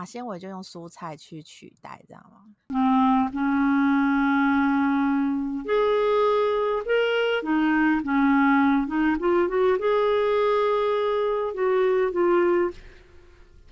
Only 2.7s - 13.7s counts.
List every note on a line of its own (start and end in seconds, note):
2.70 3.29 C4
3.32 5.65 C#4
5.65 6.82 G#4
6.85 7.42 A#4
7.42 8.01 D#4
8.02 8.87 C#4
8.87 9.16 D#4
9.19 9.48 F4
9.48 9.77 F#4
9.78 11.53 G#4
11.53 12.12 F#4
12.12 12.71 F4